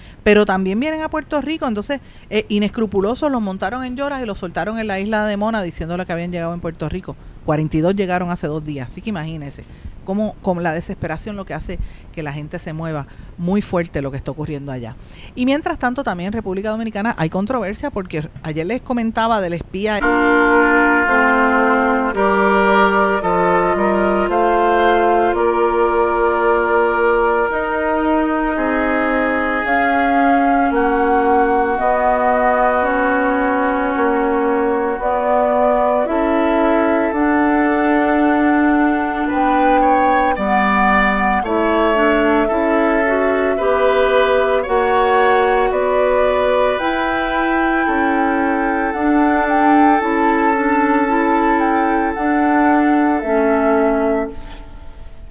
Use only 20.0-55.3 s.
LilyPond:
<<
  \new Staff \with { instrumentName = "flute" } { \time 4/4 \tempo 4 = 56 ais'4 c''4 d''4 dis''4 | f''4 d''2 dis''4~ | dis''4 f''4 fis''4 dis''4 | cis''2 d''4 e''4 |
fis''2 g''4 fis''4 | e''2. fis''4 | d''4 g''2 fis''8 g''8 | a''4. g''8 fis''4 e''4 | }
  \new Staff \with { instrumentName = "oboe" } { \time 4/4 f'2 ais'4 a'8 ais'8 | c''4 ais'2. | gis'2 fis'2~ | fis'2. a'4~ |
a'2 b'8 cis''8 d''4 | cis''4 a'4 b'4 cis''4 | b'2 a'2~ | a'1 | }
  \new Staff \with { instrumentName = "clarinet" } { \time 4/4 d'4 c'4 g'4 f'4~ | f'2. dis'4~ | dis'4 cis'2 b4 | cis'2 b4 e'4 |
d'2. b4 | e'8 d'8 e'8 fis'8 g'4 fis'4~ | fis'4 e'2 d'4 | e'8 d'8 e'4 d'4 cis'4 | }
  \new Staff \with { instrumentName = "bassoon" } { \time 4/4 ais4 a4 g4 f8 g8 | a4 ais2 dis'4 | c'4 cis'4 ais4 b4~ | b4 ais4 b4 cis'4 |
d'2 b4 g4 | a4 cis'4 b4 ais4 | b4 e'4 cis'4 d'4 | cis'2 d'4 a4 | }
>>